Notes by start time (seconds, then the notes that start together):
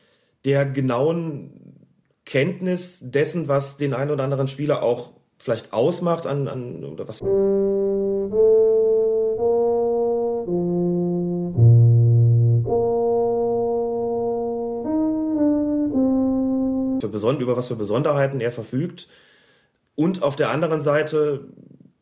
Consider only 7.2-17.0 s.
7.22 G3
8.30 A3
9.37 A#3
10.46 F3
11.55 A#2
12.67 A#3
14.84 D#4
15.35 D4
15.93 C4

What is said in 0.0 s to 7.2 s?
der genauen Kenntnis dessen, was den einen oder anderen Spieler auch vielleicht ausmacht, an, an oder was